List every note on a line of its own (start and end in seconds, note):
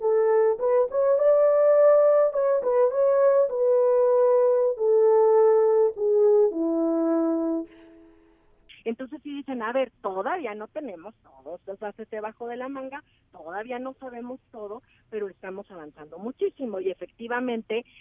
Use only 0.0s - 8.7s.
0.00 0.58 A4
0.59 0.88 B4
0.90 1.18 C#5
1.18 2.33 D5
2.33 2.61 C#5
2.62 2.90 B4
2.90 3.48 C#5
3.49 4.77 B4
4.77 5.92 A4
5.96 6.51 G#4
6.51 7.66 E4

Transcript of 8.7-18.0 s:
Entonces sí dicen, a ver, todavía no tenemos todos los haces debajo de la manga, todavía no sabemos todo, pero estamos avanzando muchísimo y efectivamente